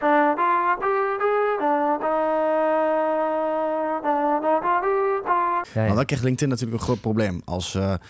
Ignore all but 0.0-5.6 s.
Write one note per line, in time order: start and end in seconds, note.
0.01 0.37 D4
0.37 0.77 F4
0.81 1.19 G4
1.19 1.59 G#4
1.59 2.00 D4
2.01 4.03 D#4
4.03 4.42 D4
4.42 4.62 D#4
4.62 4.82 F4
4.82 5.22 G4
5.27 5.64 F4